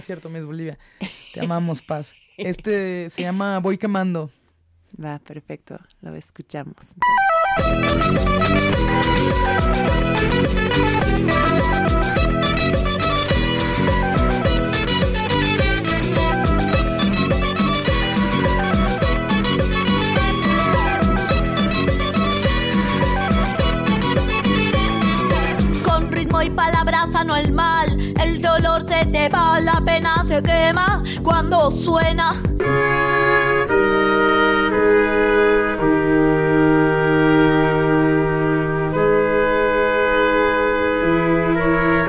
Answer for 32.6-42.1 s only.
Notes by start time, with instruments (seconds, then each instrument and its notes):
32.60 tuba C#3, cello F4, trumpet G#4, oboe C#5
33.67 tuba G3, cello D#4, trumpet A#4, oboe D#5
34.71 tuba G#3, trumpet G#4, oboe B4
35.78 tuba D#3, trumpet G4, oboe A#4
38.91 tuba G#3, trumpet G#4, oboe B4
41.01 tuba E3, cello E4
41.55 trumpet A#4, oboe C#5